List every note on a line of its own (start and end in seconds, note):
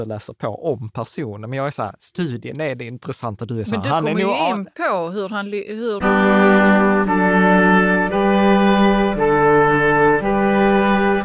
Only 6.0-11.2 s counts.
6.00 7.04 G3
6.00 7.05 B3
6.00 7.06 D4
6.00 7.05 G4
7.04 8.10 F#3
7.04 8.09 D4
7.04 8.10 A4
7.04 11.24 D5
8.09 9.15 G3
8.09 9.15 G4
8.09 9.16 B4
9.15 10.20 D3
9.15 10.19 A4
9.15 10.23 A4
10.19 11.24 G3
10.19 11.24 G4
10.19 11.24 B4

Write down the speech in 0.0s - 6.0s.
läsa på om personen, men jag är så här, studien är det intressanta. Du är så Men här, du han är kommer ju in på hur, han, hur